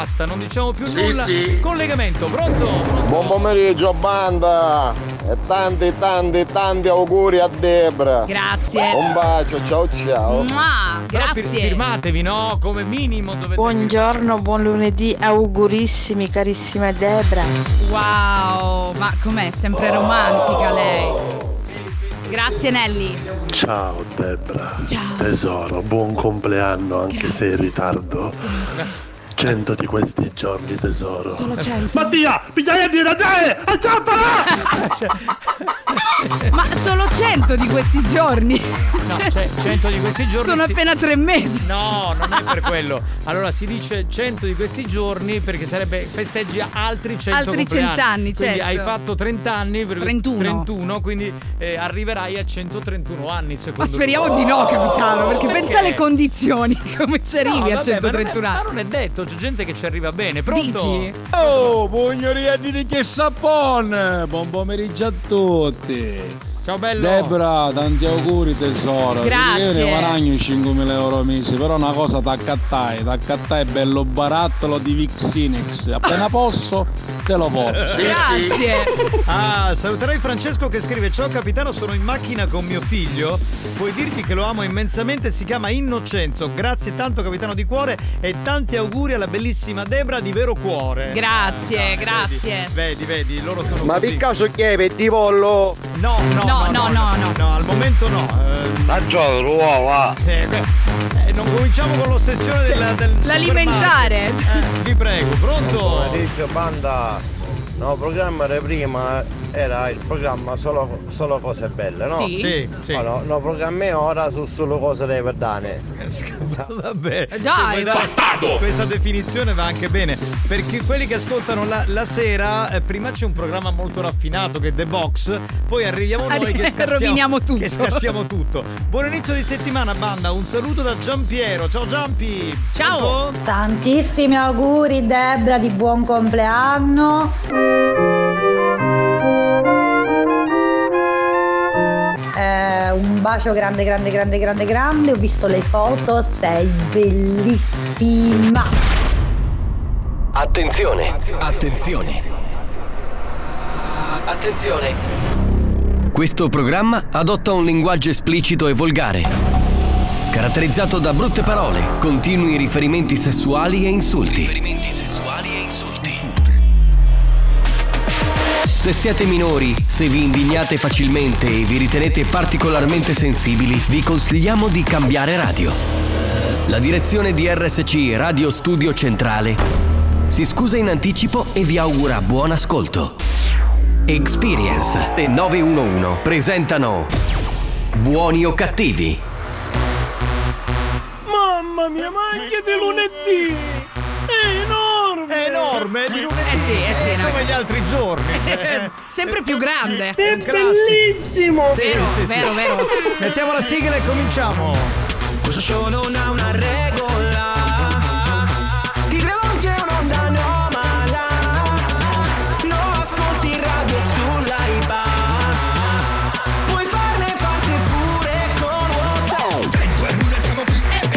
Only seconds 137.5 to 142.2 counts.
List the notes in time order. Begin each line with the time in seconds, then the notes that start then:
137.50 C4 G4 C5 D#5
137.93 F3 G#4 D5
138.35 G3 G4 B4
138.56 F4
138.77 C3 D#4 G4 C5
139.19 C4 C5 G5
139.62 D4 F4 F5
139.83 A#4
140.04 D#4 G5
140.25 F4 G#5
140.47 E4 G4 C5 A#5
140.89 F4 G#5
141.33 A5
141.72 F3 D#4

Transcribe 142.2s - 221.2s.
Eh, un bacio grande, grande, grande, grande, grande. Ho visto le foto, sei bellissima. Attenzione, attenzione. Attenzione. Questo programma adotta un linguaggio esplicito e volgare, caratterizzato da brutte parole, continui riferimenti sessuali e insulti. Se siete minori, se vi indignate facilmente e vi ritenete particolarmente sensibili, vi consigliamo di cambiare radio. La direzione di RSC Radio Studio Centrale si scusa in anticipo e vi augura buon ascolto. Experience e 911 presentano Buoni o cattivi? Mamma mia, ma anche di lunedì! È enorme! È di lunedì! Eh sì, eh sì, È no. come gli altri giorni. cioè. Sempre più grande. È bellissimo! Sì, Vero, sì, sì. vero, vero. Mettiamo la sigla e cominciamo. Questo show non ha una regola